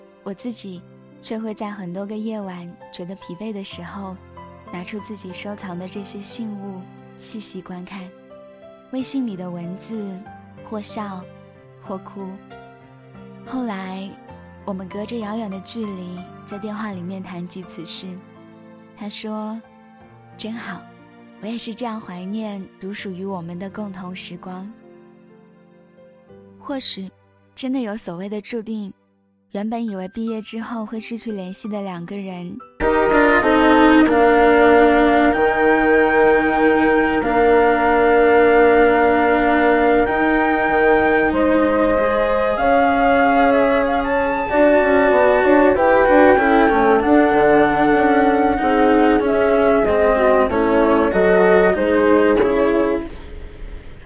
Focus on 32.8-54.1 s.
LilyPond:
<<
  \new Staff \with { instrumentName = "flute" } { \time 4/4 \tempo 4 = 95 dis''2 f''2 | g''2. f''4~ | f''2.~ f''8 g''8~ | g''4. dis''2 f''8~ |
f''4 e''8 f''16 a''2~ a''16~ | a''8 g''2 fis''4.~ | fis''2 e''4 dis''4 | cis''4 dis''4 c''4 cis''4 | }
  \new Staff \with { instrumentName = "horn" } { \time 4/4 ais'4 a'4 ais'2~ | ais'1~ | ais'1~ | ais'4. c''2 cis''8~ |
cis''2~ cis''8 d''4. | cis''8 b'4 a'2~ a'8~ | a'4 gis'2~ gis'8 fis'8 | e'4 a'4 gis'2 | }
  \new Staff \with { instrumentName = "cello" } { \time 4/4 g'8 f'8 dis'4 d'2 | dis'2. d'4~ | d'2.~ d'8 dis'8~ | dis'2~ dis'8 gis'4.~ |
gis'2~ gis'8 fis'4.~ | fis'8 g'8 fis'8 e'8 cis'8 d'4.~ | d'4 dis'4 cis'4 c'4 | cis'4 fis'4 dis'4 e'4 | }
  \new Staff \with { instrumentName = "bassoon" } { \time 4/4 dis'8 d'8 c'4 ais2 | dis2. ais4~ | ais2.~ ais8 dis'8~ | dis'8 dis4 gis2 cis'8~ |
cis'2~ cis'8 d'8 cis'8 b8 | d'8 e'8 d'8 cis'8 a8 d'8 d4 | cis'4 c'4 cis'4 gis4 | a4 fis4 gis4 cis4 | }
>>